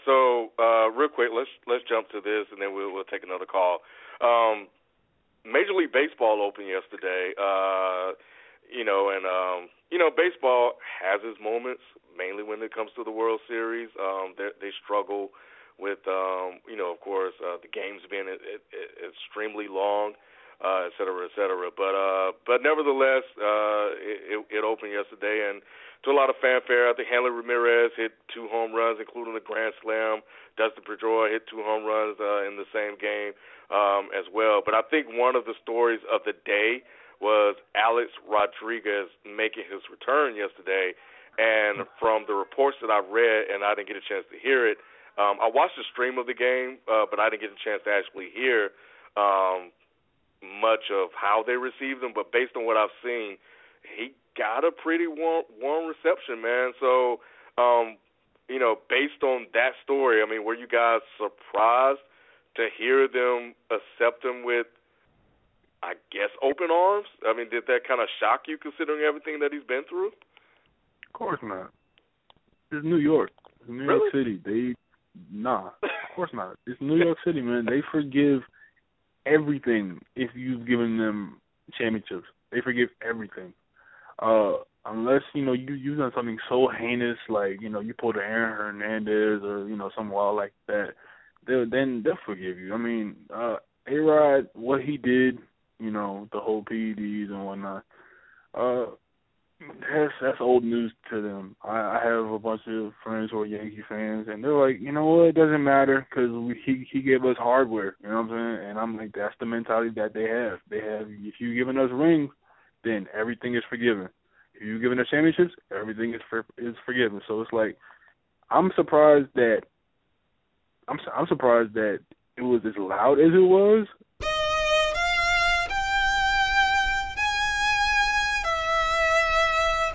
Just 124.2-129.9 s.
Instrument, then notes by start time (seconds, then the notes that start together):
violin
124.22 D#5
124.94 F5
125.69 G5
127.16 G#5
128.44 E5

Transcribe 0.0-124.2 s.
So uh, real quick, let's let's jump to this, and then we'll we'll take another call. Um, Major League Baseball opened yesterday. Uh, you know, and um, you know, baseball has its moments, mainly when it comes to the World Series. Um, they, they struggle with, um, you know, of course, uh, the games being it, it, it extremely long, uh, et cetera, et cetera. But uh, but nevertheless, uh, it, it opened yesterday, and to a lot of fanfare, I think Hanley Ramirez hit two home runs, including the grand slam. Dustin Pedroia hit two home runs uh, in the same game um, as well. But I think one of the stories of the day was Alex Rodriguez making his return yesterday. And from the reports that I've read, and I didn't get a chance to hear it, um, I watched the stream of the game, uh, but I didn't get a chance to actually hear um, much of how they received him. But based on what I've seen, he got a pretty warm, warm reception, man. So, um, you know, based on that story, I mean, were you guys surprised to hear them accept him with I guess open arms. I mean, did that kind of shock you considering everything that he's been through? Of course not. It's New York, it's New really? York City. They nah, of course not. It's New York City, man. They forgive everything if you've given them championships. They forgive everything. Uh unless, you know, you you've done something so heinous like, you know, you pulled a Aaron Hernandez or, you know, some wild like that, they'll then they'll forgive you. I mean, uh A Rod, what he did you know, the whole PEDs and whatnot. Uh, that's that's old news to them. I, I have a bunch of friends who are Yankee fans, and they're like, you know what, it doesn't matter because he he gave us hardware. You know what I'm saying? And I'm like, that's the mentality that they have. They have if you've given us rings, then everything is forgiven. If you've given us championships, everything is for, is forgiven. So it's like, I'm surprised that I'm I'm surprised that it was as loud as it was,